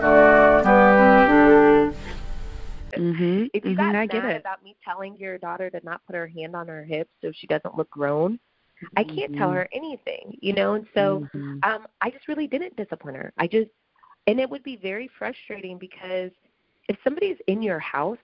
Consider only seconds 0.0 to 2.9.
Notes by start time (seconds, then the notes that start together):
0.00 D3 A3 F#4 D5
0.62 G3 B3 G4 B4
0.97 C4
1.24 D3 D4 A4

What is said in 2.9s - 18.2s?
mhm, if you got mad about me telling your daughter to not put her hand on her hip so she doesn't look grown, I can't tell Mhm. her anything, you know. And so Mhm. um, I just really didn't discipline her. I just, and it would be very frustrating because if somebody's in your house,